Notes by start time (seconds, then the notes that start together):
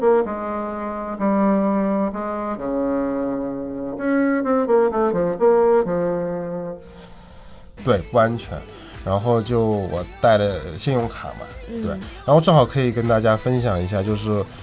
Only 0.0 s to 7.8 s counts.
0.00 A#3
0.25 G#3
1.18 G3
2.12 G#3
2.57 C#3
3.97 C#4
4.43 C4
4.67 A#3
4.90 A3
5.12 F3
5.39 A#3
5.84 F3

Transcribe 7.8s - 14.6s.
对不安全，然后就我带了信用卡嘛，嗯，对。然后正好可以跟大家分享一下，就是